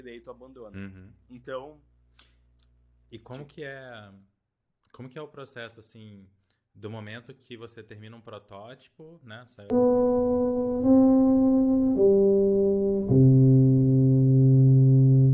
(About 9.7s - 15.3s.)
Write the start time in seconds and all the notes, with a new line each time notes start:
9.70 B3
10.83 C4
11.95 G3
13.09 C3